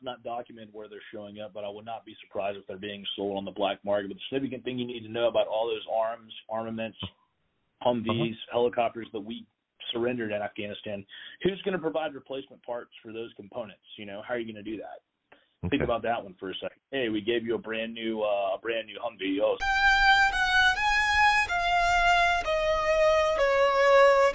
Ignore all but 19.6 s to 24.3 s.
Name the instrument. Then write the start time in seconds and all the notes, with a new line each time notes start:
violin
19.60 G5
20.32 F#5
20.76 G#5
21.48 F5
22.44 D#5
23.37 C#5